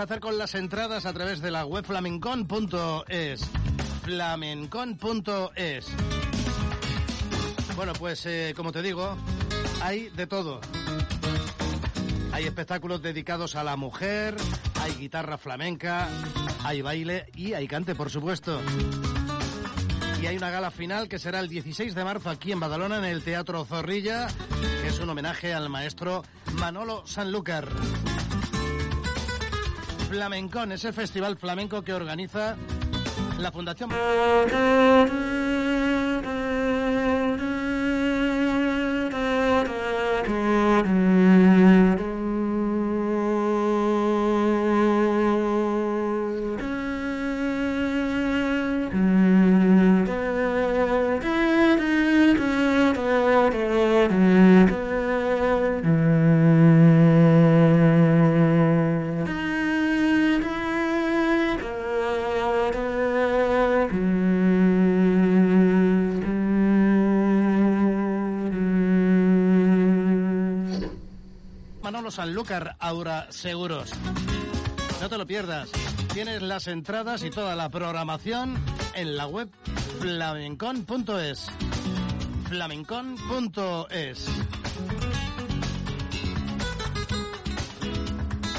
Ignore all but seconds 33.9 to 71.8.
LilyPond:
\new Staff \with { instrumentName = "cello" } { \time 4/4 \tempo 4 = 52 ais8 c'8 cis'4 c'4 cis'4~ | cis'8 c'8 ais8 gis8 fis4 gis4~ | gis2. cis'4~ | cis'4 fis4 b4 e'8 dis'8 |
cis'8 b8 a8 fis8 b4 e4~ | e2 dis'4 e'4 | ais4 b4 fis2 | g2 fis2 | }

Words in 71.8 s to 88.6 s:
Manolo Sanlúcar Aura Seguros. No te lo pierdas. Tienes las entradas y toda la programación en la web flamencon.es. flamencon.es.